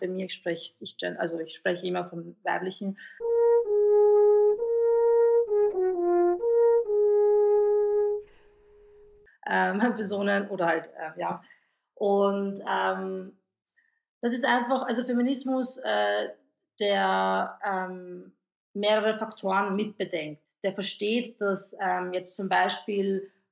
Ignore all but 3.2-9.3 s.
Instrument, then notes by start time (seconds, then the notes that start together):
horn
3.20 A#4
3.64 G#4
4.58 A#4
5.47 G#4
5.73 F#4
5.93 F4
6.39 A#4
6.85 G#4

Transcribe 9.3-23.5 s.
ähm, Personen oder halt, äh, ja. Und ähm, das ist einfach, also Feminismus, äh, der ähm, mehrere Faktoren mitbedenkt. Der versteht, dass ähm, jetzt zum Beispiel